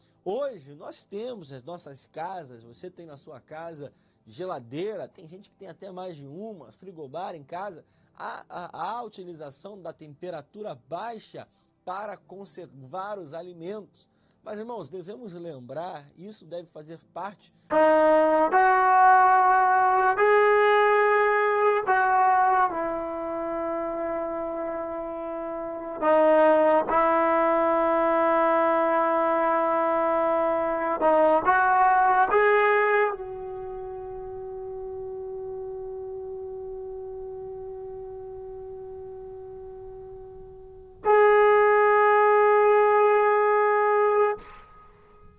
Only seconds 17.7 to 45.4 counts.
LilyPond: \new Staff \with { instrumentName = "trombone" } { \time 4/4 \tempo 4 = 72 dis'4 fis'2 gis'4~ | gis'4 fis'4 e'2~ | e'2 dis'4 e'4~ | e'1 |
dis'8 fis'4 gis'4 fis'4.~ | fis'1~ | fis'1 | gis'1 | }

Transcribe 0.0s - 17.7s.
Hoje nós temos as nossas casas, você tem na sua casa geladeira, tem gente que tem até mais de uma, frigobar em casa, a, a, a utilização da temperatura baixa para conservar os alimentos. Mas irmãos, devemos lembrar, isso deve fazer parte